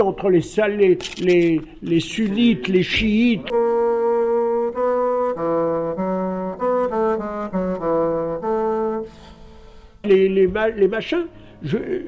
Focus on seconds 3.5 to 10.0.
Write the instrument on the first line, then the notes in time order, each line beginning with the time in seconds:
bassoon
3.50 A#3
4.74 B3
5.35 E3
5.95 F#3
6.58 B3
6.89 A3
7.18 G#3
7.52 F#3
7.78 E3
8.41 A3